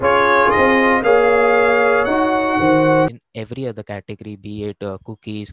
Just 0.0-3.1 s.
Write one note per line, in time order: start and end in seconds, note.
0.00 0.50 C#4
0.00 1.03 F4
0.00 1.01 G#4
0.00 0.50 C#5
0.50 1.02 D#5
0.56 1.02 C4
1.02 2.05 A#3
1.02 2.07 G#4
1.02 2.59 C#5
1.02 2.05 F5
2.05 2.58 D#4
2.05 3.08 F#4
2.05 3.08 F#5
2.58 3.08 D#3
2.58 3.08 C5